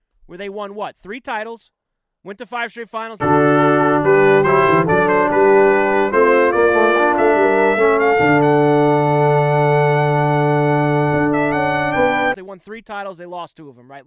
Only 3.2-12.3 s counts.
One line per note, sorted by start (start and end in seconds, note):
3.20 4.03 D3
3.20 4.45 D4
3.20 4.04 F#4
3.20 4.03 A4
4.03 4.44 G3
4.03 4.85 G4
4.03 4.43 B4
4.43 4.65 F#3
4.43 4.87 E4
4.43 4.85 C5
4.68 4.89 E3
4.85 5.30 F#3
4.85 6.12 D4
4.85 5.27 A4
4.85 5.08 D5
5.08 5.29 C5
5.28 6.12 G3
5.28 6.11 G4
5.28 6.11 B4
6.11 6.53 A3
6.11 6.53 C4
6.11 7.36 F4
6.11 6.51 C5
6.51 6.73 A#3
6.51 7.17 A#3
6.51 7.14 D5
6.73 6.93 A3
6.98 7.77 D4
7.17 7.35 A3
7.17 7.99 E5
7.35 7.75 G3
7.35 7.79 A#4
7.75 8.17 A3
7.75 8.17 C#4
7.75 11.93 A4
7.99 8.41 F5
8.17 11.11 D3
8.17 12.34 D4
8.42 11.32 F#5
11.13 11.53 D4
11.32 11.52 E5
11.52 11.94 C#4
11.52 11.92 F#5
11.92 12.34 B3
11.92 12.34 B4
11.92 12.34 G5